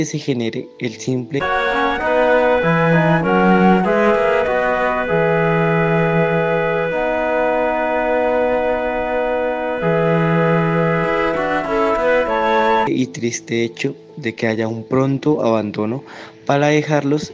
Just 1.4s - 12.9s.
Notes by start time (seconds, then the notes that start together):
1.40 A#3 F#4 C#5 F#5
1.72 C#4
1.99 B3 D#4 B4
2.61 E3 E4 G#5
2.92 D#4
3.21 F#3 C#4 A#4 F#5
3.83 G#3 G#4 B4 E5
4.14 A#3
4.43 B3 F#4 D#5
5.07 E3 G#4 E5
6.89 B3 D#4 F#5
9.79 E3 G#4 E5
11.04 E4
11.36 D4 F#4
11.64 C#4 E4 A4
11.96 B3 B4
12.25 A3 C#5 A5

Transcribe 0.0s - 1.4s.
se genere el simple